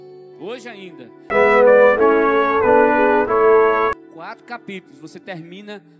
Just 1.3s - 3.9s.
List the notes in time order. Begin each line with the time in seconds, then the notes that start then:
1.30 G#3 B3 B4 E5
1.66 D5
1.95 A3 C#4 E4 C#5
2.29 A4
2.61 B3 D4 B4
2.95 G#4
3.26 A3 E4 A4 C#5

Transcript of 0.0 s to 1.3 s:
hoje ainda,